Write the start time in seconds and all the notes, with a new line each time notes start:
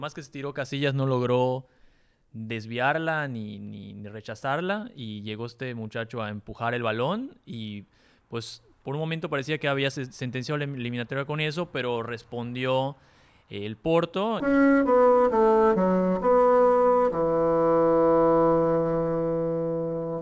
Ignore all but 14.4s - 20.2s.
14.40 C#4
14.84 B3
15.30 A3
15.74 F#3
16.20 B3
17.11 E3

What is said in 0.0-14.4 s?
más que se tiró Casillas no logró desviarla ni, ni, rechazarla y llegó este muchacho a empujar el balón y pues por un momento parecía que había sentenciado la eliminatoria con eso, pero respondió el Porto